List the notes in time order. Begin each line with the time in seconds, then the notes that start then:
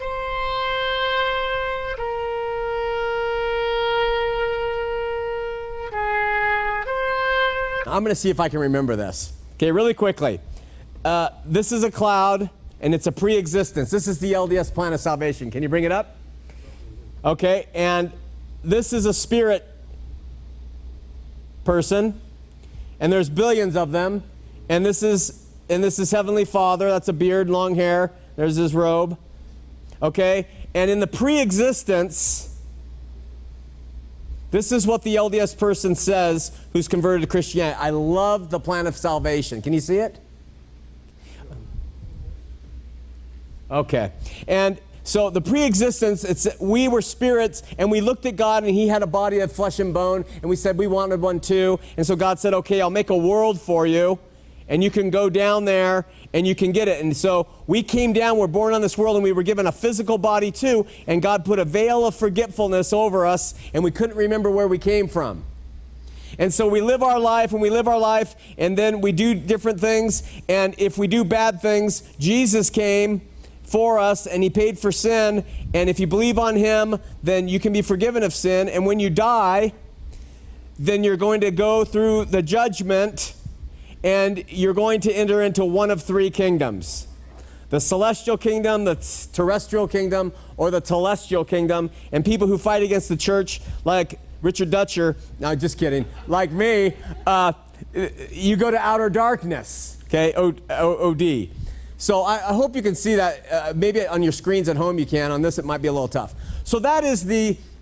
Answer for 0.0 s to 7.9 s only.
0.00 C5
1.97 A#4
5.91 G#4
6.86 C5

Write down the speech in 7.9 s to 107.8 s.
I'm going to see if I can remember this. Okay, really quickly. Uh, this is a cloud, and it's a pre existence. This is the LDS plan of salvation. Can you bring it up? Okay, and this is a spirit person, and there's billions of them, and this is and this is Heavenly Father. That's a beard, long hair. There's his robe. Okay, and in the pre-existence, this is what the LDS person says who's converted to Christianity. I love the plan of salvation. Can you see it? Okay. And so the pre-existence, it's we were spirits and we looked at God and he had a body of flesh and bone and we said we wanted one too. And so God said, "Okay, I'll make a world for you." And you can go down there and you can get it. And so we came down, we're born on this world, and we were given a physical body too. And God put a veil of forgetfulness over us, and we couldn't remember where we came from. And so we live our life and we live our life and then we do different things. And if we do bad things, Jesus came for us and he paid for sin. And if you believe on him, then you can be forgiven of sin. And when you die, then you're going to go through the judgment and you're going to enter into one of three kingdoms the celestial kingdom, the terrestrial kingdom, or the telestial kingdom. And people who fight against the church, like Richard Dutcher, no, just kidding, like me, uh, you go to outer darkness, okay, OD. So I, I, hope you can see that. Uh, maybe on your screens at home you can. On this, it might be a little tough. So that is the